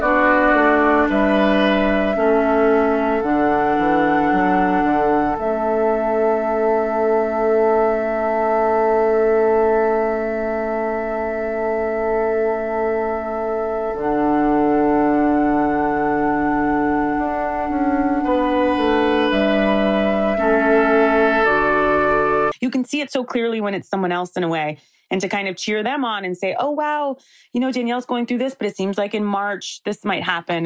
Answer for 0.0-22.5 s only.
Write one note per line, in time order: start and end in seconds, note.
0.00 0.53 B3
0.00 2.15 D4
0.00 1.07 F#4
0.00 1.08 D5
0.53 1.06 A3
1.09 2.16 G3
1.09 2.16 B4
1.09 3.22 E5
2.15 3.22 A3
2.15 3.22 C#4
2.15 18.23 A4
3.22 3.76 D3
3.22 5.37 D4
3.22 5.36 F#5
3.78 4.31 E3
4.31 4.83 F#3
4.83 5.36 D3
5.37 13.94 A3
5.37 13.94 C#4
5.37 13.96 E5
13.94 17.15 D3
13.94 20.37 D4
13.94 19.30 F#5
17.17 17.69 D4
17.69 18.23 C#4
18.23 18.77 B3
18.23 20.37 B4
18.77 19.30 A3
19.30 20.36 G3
19.30 21.45 E5
20.36 21.44 A3
20.36 21.44 C#4
20.36 22.52 A4
21.45 22.52 D3
21.45 22.52 F#4
21.45 22.52 D5